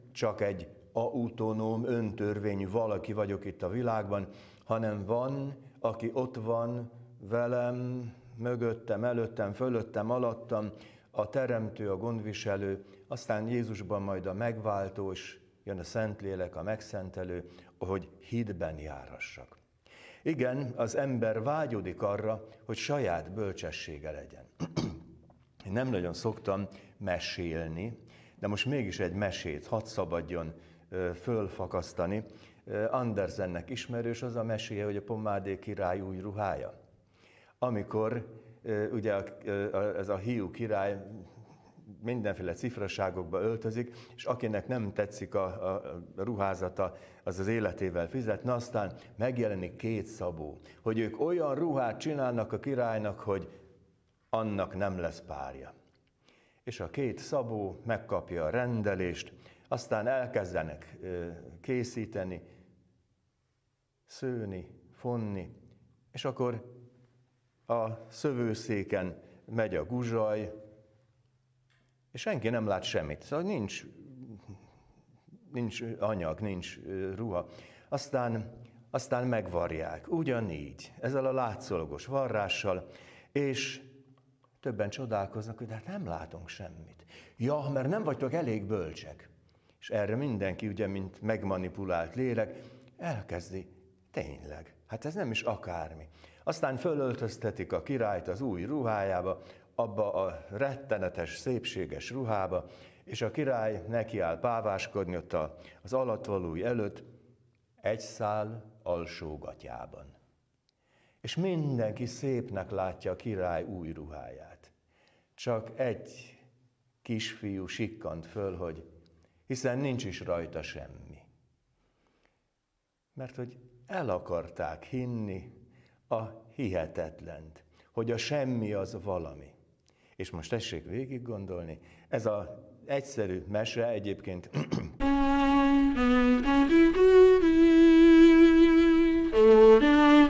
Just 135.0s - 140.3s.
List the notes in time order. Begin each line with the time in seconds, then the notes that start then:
135.00 C#4
135.95 B3
136.44 C#4
136.69 E4
136.95 F#4
137.41 E4
139.32 A3
139.80 D4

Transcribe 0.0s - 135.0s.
csak egy autonóm, öntörvényű valaki vagyok itt a világban, hanem van, aki ott van velem, mögöttem, előttem, fölöttem, alattam, a teremtő, a gondviselő, aztán Jézusban majd a megváltó, és jön a Szentlélek, a megszentelő, hogy hídben járassak. Igen, az ember vágyodik arra, hogy saját bölcsessége legyen. Én nem nagyon szoktam mesélni, de most mégis egy mesét hadd szabadjon fölfakasztani. Andersennek ismerős az a meséje, hogy a Pomádé király új ruhája. Amikor ugye ez a hiú király mindenféle cifraságokba öltözik, és akinek nem tetszik a, a ruházata, az az életével fizet, na aztán megjelenik két szabó, hogy ők olyan ruhát csinálnak a királynak, hogy annak nem lesz párja. És a két szabó megkapja a rendelést, aztán elkezdenek készíteni, szőni, fonni, és akkor a szövőszéken megy a guzsaj, és senki nem lát semmit. Szóval nincs, nincs anyag, nincs ruha. Aztán, aztán megvarják, ugyanígy, ezzel a látszolagos varrással, és többen csodálkoznak, hogy hát nem látunk semmit. Ja, mert nem vagytok elég bölcsek. És erre mindenki, ugye, mint megmanipulált lélek, elkezdi, tényleg, hát ez nem is akármi. Aztán fölöltöztetik a királyt az új ruhájába, abba a rettenetes, szépséges ruhába, és a király nekiáll páváskodni ott az alatvalói előtt, egy szál alsógatjában. És mindenki szépnek látja a király új ruháját. Csak egy kisfiú sikkant föl, hogy hiszen nincs is rajta semmi. Mert hogy el akarták hinni a hihetetlent, hogy a semmi az valami. És most tessék végig gondolni, ez az egyszerű mese egyébként